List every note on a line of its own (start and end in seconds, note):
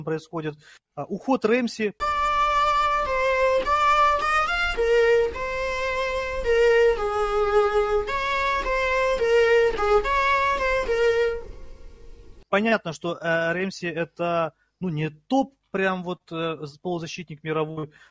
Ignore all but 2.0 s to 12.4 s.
2.00 3.06 D5
3.06 3.61 C5
3.65 4.20 D5
4.21 4.47 D#5
4.47 4.75 F5
4.76 5.32 A#4
5.34 6.44 C5
6.44 6.96 A#4
6.96 8.07 G#4
8.07 8.63 C#5
8.64 9.18 C5
9.18 9.74 A#4
9.77 10.04 G#4
10.04 10.58 C#5
10.58 10.86 C5
10.87 11.42 A#4